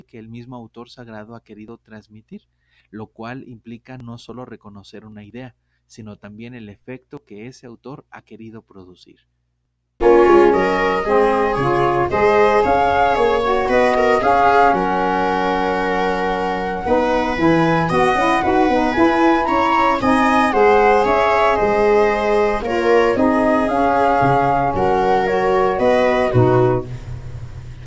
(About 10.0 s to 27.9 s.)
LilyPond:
<<
  \new Staff \with { instrumentName = "flute" } { \time 4/4 \tempo 4 = 114 cis''4 dis''2 cis''4 | dis''4 f''4 cis''4 dis''4 | f''4 fis''2.~ | fis''2 gis''4 fis''4~ |
fis''4 gis''4 ais''4 gis''4 | fis''4 e''4 dis''2 | cis''4 dis''4 f''2 | fis''4 cis''4 dis''4 b'4 | }
  \new Staff \with { instrumentName = "viola" } { \time 4/4 f'4 ais'4 gis'2 | c''4 cis''2 b'8 ais'8 | gis'4 ais'2.~ | ais'4 b'2 dis''4 |
b'2 cis''4 dis''4 | c''4 cis''4 c''2 | ais'4 gis'2. | ais'2 b'4 fis'4 | }
  \new Staff \with { instrumentName = "saxophone" } { \time 4/4 cis'2 c'4 f'4 | gis'2~ gis'8 fis'4. | cis'1~ | cis'4 dis'4 e'4 fis'8 e'8 |
fis'8 dis'8 e'2 dis'4 | gis'1 | f'4 dis'4 cis'2~ | cis'4 fis'2 dis'4 | }
  \new Staff \with { instrumentName = "tuba" } { \time 4/4 ais8 gis8 fis4 gis4 cis4 | gis4 cis'4 ais4 b4 | cis'4 fis2.~ | fis4 b4 e4 b8 cis'8 |
dis'8 b8 e'4 cis'4 c'4 | gis4 cis'4 gis2 | ais4 c'4 cis'4 cis4 | fis2 b4 b,4 | }
>>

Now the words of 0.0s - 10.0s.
que el mismo autor sagrado ha querido transmitir, lo cual implica no solo reconocer una idea, sino también el efecto que ese autor ha querido producir.